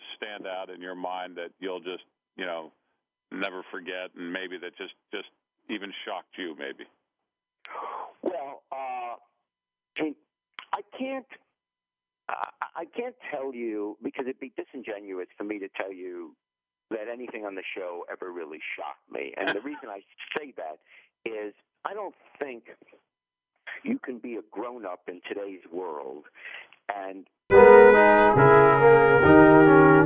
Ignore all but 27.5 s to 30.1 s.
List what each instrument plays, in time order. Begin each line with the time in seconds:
27.50 tuba G#3, trombone B3, horn A#4, trumpet B4
27.92 trombone D#4, horn G#4
28.35 tuba C#3, trombone E4, trumpet A#4
28.79 trombone A#3
29.19 tuba D#3, trombone D#4, horn G4
29.65 trombone C#4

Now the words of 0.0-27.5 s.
stand out in your mind that you'll just, you know, never forget, and maybe that just just even shocked you, maybe. Well, uh, I can't. I can't tell you because it'd be disingenuous for me to tell you that anything on the show ever really shocked me. And the reason I say that is I don't think you can be a grown up in today's world and